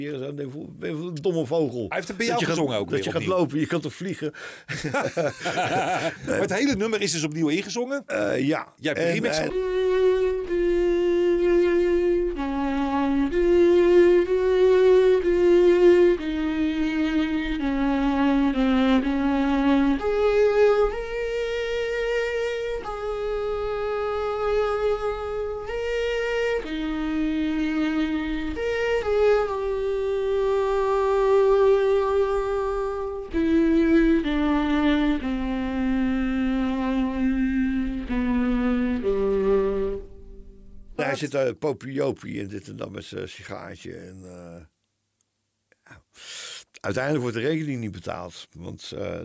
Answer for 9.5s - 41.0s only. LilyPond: \new Staff \with { instrumentName = "viola" } { \time 4/4 \tempo 4 = 63 fis'4 f'2 cis'4 | f'4 fis'4 f'4 dis'4~ | dis'8 cis'4 c'8 cis'4 gis'4 | ais'2 gis'2~ |
gis'4 ais'4 dis'2 | ais'8 gis'8 g'2.~ | g'4 e'4 d'4 c'4~ | c'2 b4 g4 | }